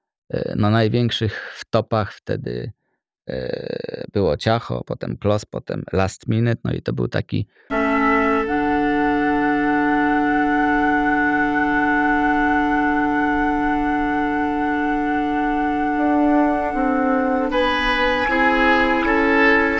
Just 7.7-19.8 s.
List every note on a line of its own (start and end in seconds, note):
7.70 8.45 A3
7.70 8.44 C#4
7.70 17.50 A4
7.70 8.46 E5
8.45 15.95 D3
8.45 18.27 D4
8.45 17.50 F#5
15.97 16.74 D4
16.74 17.50 C4
17.50 18.27 B3
17.50 18.27 B4
17.50 19.80 G#5
18.27 19.03 C4
18.27 19.80 E4
18.27 19.05 G#4
19.03 19.80 C#4
19.03 19.80 A4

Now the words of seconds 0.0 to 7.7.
no, największych wtopach wtedy było ciacho, potem klos, potem last minute, no i to był taki